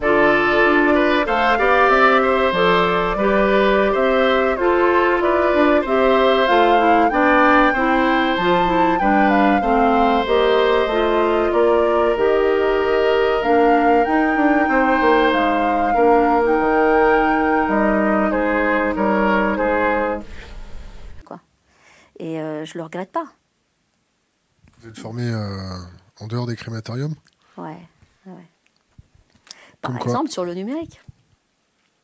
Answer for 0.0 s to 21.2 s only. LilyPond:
<<
  \new Staff \with { instrumentName = "flute" } { \time 4/4 \tempo 4 = 95 d''2 f''4 e''4 | d''2~ d''16 e''4 c''8.~ | c''16 d''4 e''4 f''4 g''8.~ | g''4~ g''16 a''4 g''8 f''4~ f''16~ |
f''16 dis''2 d''4 dis''8.~ | dis''4~ dis''16 f''4 g''4.~ g''16~ | g''16 f''4.~ f''16 g''2 | dis''4 c''4 cis''4 c''4 | }
  \new Staff \with { instrumentName = "oboe" } { \time 4/4 a'4. b'8 c''8 d''4 c''8~ | c''4 b'4~ b'16 c''4 a'8.~ | a'16 b'4 c''2 d''8.~ | d''16 c''2 b'4 c''8.~ |
c''2~ c''16 ais'4.~ ais'16~ | ais'2.~ ais'16 c''8.~ | c''4~ c''16 ais'2~ ais'8.~ | ais'4 gis'4 ais'4 gis'4 | }
  \new Staff \with { instrumentName = "clarinet" } { \time 4/4 f'2 a'8 g'4. | a'4 g'2~ g'16 f'8.~ | f'4~ f'16 g'4 f'8 e'8 d'8.~ | d'16 e'4 f'8 e'8 d'4 c'8.~ |
c'16 g'4 f'2 g'8.~ | g'4~ g'16 d'4 dis'4.~ dis'16~ | dis'4~ dis'16 d'8. dis'2~ | dis'1 | }
  \new Staff \with { instrumentName = "bassoon" } { \time 4/4 d4 d'4 a8 b8 c'4 | f4 g4~ g16 c'4 f'8.~ | f'16 e'8 d'8 c'4 a4 b8.~ | b16 c'4 f4 g4 a8.~ |
a16 ais4 a4 ais4 dis8.~ | dis4~ dis16 ais4 dis'8 d'8 c'8 ais16~ | ais16 gis4 ais4 dis4.~ dis16 | g4 gis4 g4 gis4 | }
>>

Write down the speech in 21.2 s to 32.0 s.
quoi. Et euh, je le regrette pas. Vous êtes formé en dehors des crématoriums? Ouais, ouais. Par exemple, sur le numérique.